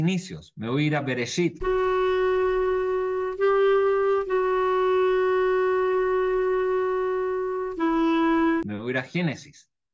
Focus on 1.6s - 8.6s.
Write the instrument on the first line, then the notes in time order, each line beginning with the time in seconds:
clarinet
1.61 F#4
3.38 G4
4.26 F#4
7.77 E4